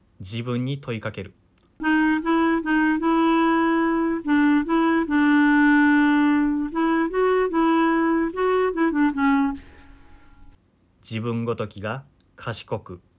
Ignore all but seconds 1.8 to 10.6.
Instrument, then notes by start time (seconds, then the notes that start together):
clarinet
1.80 D#4
2.22 E4
2.62 D#4
2.99 E4
4.24 D4
4.65 E4
5.07 D4
6.71 E4
7.09 F#4
7.49 E4
8.33 F#4
8.73 E4
8.91 D4
9.12 C#4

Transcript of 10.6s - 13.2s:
自分ごときが賢く